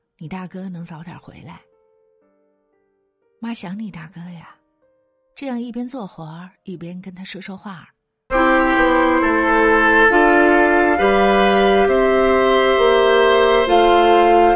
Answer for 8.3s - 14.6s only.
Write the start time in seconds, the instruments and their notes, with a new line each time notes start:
8.30 bassoon C4, clarinet E4, oboe G4, flute C5
8.76 bassoon B3
9.21 bassoon A3, oboe A4
10.09 bassoon D4, clarinet F4, flute F5
10.98 bassoon G3, clarinet G4, oboe B4
11.87 bassoon C4, oboe C5, flute E5
12.77 bassoon A#3
13.66 bassoon A3, clarinet F4, flute F5